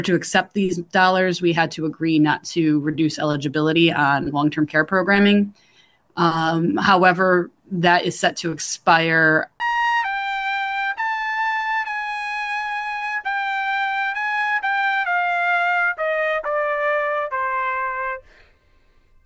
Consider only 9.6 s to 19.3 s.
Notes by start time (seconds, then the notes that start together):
9.60 A#5
10.03 G5
10.96 A5
11.85 G#5
13.24 G5
14.14 G#5
14.62 G5
15.05 F5
15.97 D#5
16.44 D5
17.31 C5